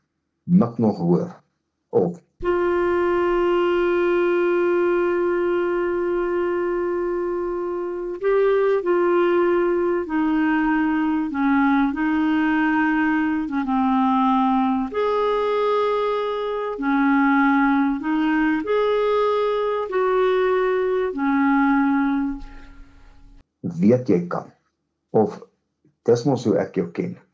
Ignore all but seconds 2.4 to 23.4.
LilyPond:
\new Staff \with { instrumentName = "clarinet" } { \time 4/4 \tempo 4 = 96 f'1~ | f'1~ | f'4~ f'16 g'4 f'4.~ f'16~ | f'16 dis'2 cis'4 dis'8.~ |
dis'4.~ dis'16 cis'16 c'2 | gis'2. cis'4~ | cis'4 dis'4 gis'2 | fis'2 cis'2 | }